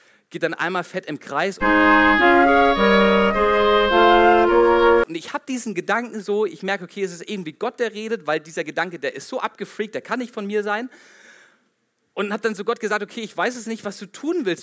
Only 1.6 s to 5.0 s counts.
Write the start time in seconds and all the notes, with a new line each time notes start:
1.60 G#3 D#4 G#4 C5
2.18 C#4 F4 F5
2.44 G#4 C#5
2.74 G3 A#4 D#5
3.34 G#3 G#4 C5
3.90 A3 F4 F5
4.47 A#3 A#4 C#5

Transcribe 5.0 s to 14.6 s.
Und ich habe diesen Gedanken so, ich merke, okay, es ist irgendwie Gott, der redet, weil dieser Gedanke, der ist so abgefreakt, der kann nicht von mir sein. Und habe dann zu Gott gesagt, okay, ich weiß es nicht, was du tun willst.